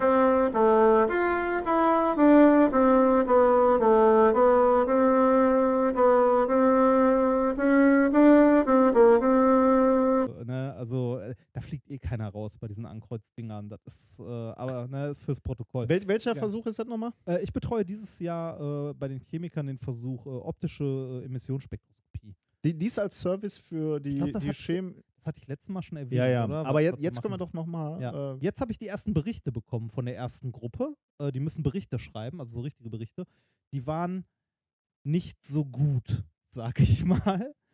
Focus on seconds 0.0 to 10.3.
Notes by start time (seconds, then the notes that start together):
0.00 C4
0.53 A3
1.08 F4
1.65 E4
2.16 D4
2.71 C4
3.26 B3
3.79 A3
4.33 B3
4.86 C4
5.95 B3
6.47 C4
7.57 C#4
8.12 D4
8.65 C4
8.93 A#3
9.19 C4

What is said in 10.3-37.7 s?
Ne? Also, äh, da fliegt eh keiner raus bei diesen Ankreuzdingern. Das ist, äh, aber ne, ist fürs Protokoll. Wel welcher Ja. Versuch ist das nochmal? Äh, ich betreue dieses Jahr äh, bei den Chemikern den Versuch optische Emissionsspektroskopie. Die, dies als Service für die, Ich glaub, das die hat-. Das hatte ich letztes Mal schon erwähnt. Ja, ja. Oder? Aber Was- jetzt, was jetzt können wir doch nochmal. Ja. Äh, Jetzt habe ich die ersten Berichte bekommen von der ersten Gruppe. Äh, die müssen Berichte schreiben, also so richtige Berichte. Die waren nicht so gut, sag ich mal.